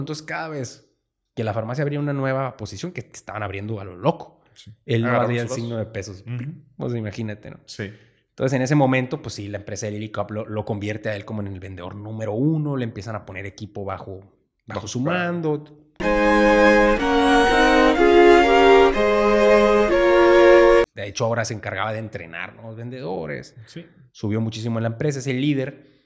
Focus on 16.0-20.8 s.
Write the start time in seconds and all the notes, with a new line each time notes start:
16.00 G#3 D#4 C5 G#5
16.97 A#3 C#4 A#4 F#5
17.49 C4 D#4
17.94 C#4 F4 G#4 F5
18.43 G4 A#4
18.93 G#3 G#4 C5 D#5
19.87 A#3 F4 A#4 C#5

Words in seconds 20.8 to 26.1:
De hecho, ahora se encargaba de entrenar los vendedores. Sí. Subió muchísimo en la empresa, es el líder,